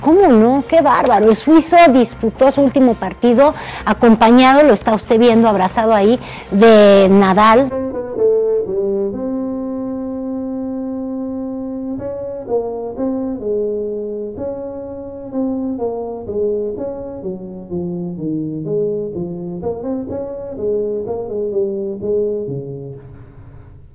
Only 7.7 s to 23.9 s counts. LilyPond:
\new Staff \with { instrumentName = "tuba" } { \time 4/4 \tempo 4 = 126 c'8 b8 a4 g4 c'4~ | c'1~ | c'4 cis'4 ais4 c'4 | gis2 cis'2 |
c'4 ais4 gis4 cis'4 | fis4 f4 dis4 gis4 | f4 ais8 c'8 cis'4 gis4 | ais8 gis8 g4 gis4 cis4 | }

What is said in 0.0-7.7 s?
cómo no, qué bárbaro. El suizo disputó su último partido acompañado, lo está usted viendo abrazado ahí, de Nadal,